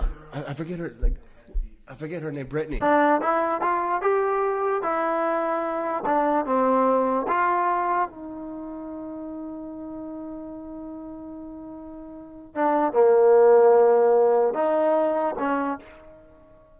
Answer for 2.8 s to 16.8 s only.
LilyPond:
\new Staff \with { instrumentName = "trombone" } { \time 4/4 \tempo 4 = 148 d'4 e'4 f'4 g'4~ | g'4 e'2. | d'4 c'2 f'4~ | f'4 dis'2.~ |
dis'1~ | dis'1 | d'4 ais2.~ | ais4 dis'2 cis'4 | }